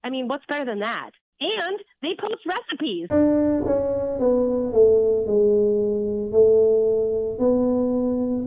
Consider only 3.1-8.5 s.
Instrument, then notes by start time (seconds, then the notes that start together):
tuba
3.10 D4
3.65 C#4
4.19 B3
4.72 A3
5.26 G#3
6.31 A3
7.39 B3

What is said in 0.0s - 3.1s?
I mean, what's better than that? And they post recipes.